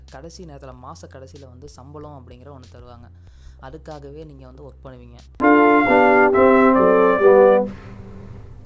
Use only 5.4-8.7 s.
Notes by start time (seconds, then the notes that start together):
5.40 D4 F4 A4 F5
5.86 B3 D4 G4
6.33 C4 E5
6.74 F#3 A4 D5
7.19 G3 B3 G4